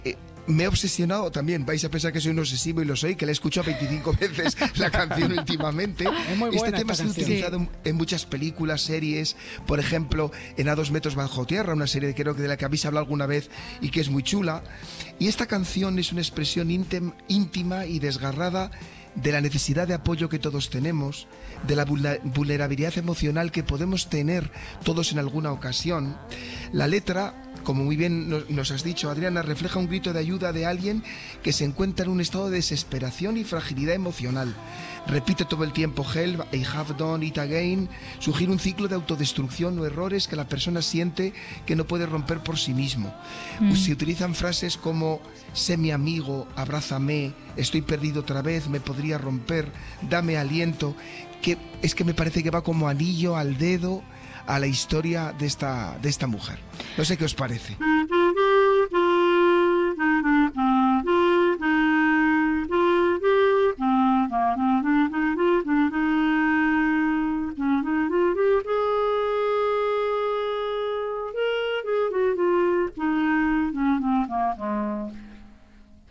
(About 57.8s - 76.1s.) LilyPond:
\new Staff \with { instrumentName = "clarinet" } { \time 4/4 \tempo 4 = 111 dis'8 f'8 g'4 f'2 | dis'8 d'8 c'4 f'4 dis'4~ | dis'4 f'4 g'4 c'4 | ais8 c'8 d'8 dis'8 f'8 d'8 dis'4~ |
dis'2 cis'8 dis'8 f'8 g'8 | gis'1~ | gis'4 ais'4 gis'8 fis'8 f'4 | dis'4. cis'8 c'8 ais8 gis4 | }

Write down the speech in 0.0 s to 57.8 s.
eh, me he obsesionado también. Vais a pensar que soy un obsesivo y lo soy, que le he escuchado 25 veces la canción últimamente. Es muy este buena tema esta se ha utilizado en, en muchas películas, series. Por ejemplo, en A dos metros bajo tierra, una serie de, creo que de la que habéis hablado alguna vez y que es muy chula. Y esta canción es una expresión íntima y desgarrada de la necesidad de apoyo que todos tenemos, de la vulnerabilidad emocional que podemos tener todos en alguna ocasión. La letra, como muy bien nos, nos has dicho, Adriana, refleja un grito de ayuda de alguien que se encuentra en un estado de desesperación y fragilidad emocional. Repite todo el tiempo help, I have done it again, sugiere un ciclo de autodestrucción o errores que la persona siente que no puede romper por sí mismo. Se utilizan frases como sé mi amigo, abrázame, estoy perdido otra vez, me podría romper, dame aliento, es que me parece que va como anillo al dedo a la historia de esta, de esta mujer. No sé qué os parece.